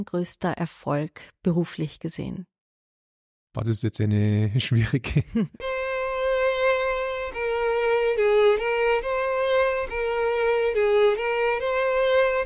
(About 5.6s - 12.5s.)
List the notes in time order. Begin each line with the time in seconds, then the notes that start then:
5.60 C5
7.33 A#4
8.16 G#4
8.58 A#4
9.01 C5
9.89 A#4
10.74 G#4
11.17 A#4
11.60 C5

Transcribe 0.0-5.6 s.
größter Erfolg beruflich gesehen? Das jetzt eine schwierige,